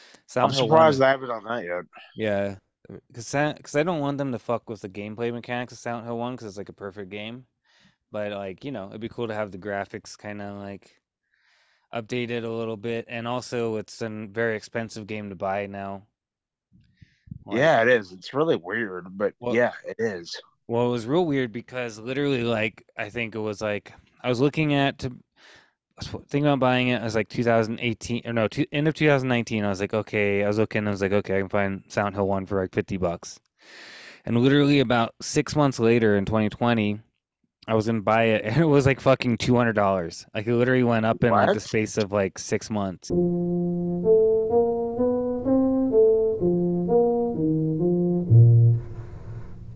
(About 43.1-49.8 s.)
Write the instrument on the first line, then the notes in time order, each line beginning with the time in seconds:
tuba
43.10 F3
44.03 A3
44.50 A#3
44.97 B3
45.44 C4
45.91 A3
46.40 F3
46.87 A#3
47.34 D#3
47.79 F3
48.29 A#2